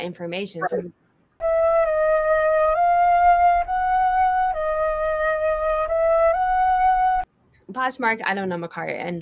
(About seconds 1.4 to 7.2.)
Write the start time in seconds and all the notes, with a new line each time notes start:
1.40 E5
1.85 D#5
2.74 F5
3.66 F#5
4.53 D#5
5.88 E5
6.33 F#5